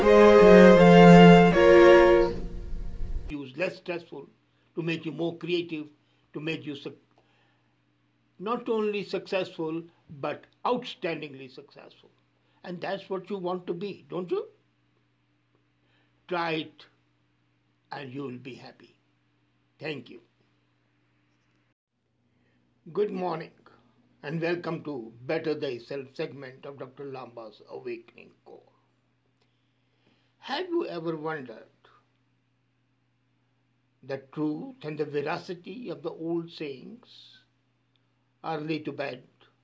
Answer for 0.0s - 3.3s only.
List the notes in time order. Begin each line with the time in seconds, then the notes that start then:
0.00 G#3 G#4 C5
0.07 D#5
0.40 F#3
0.75 F3 A4 F5
1.52 A#3 F4 A#4 C#5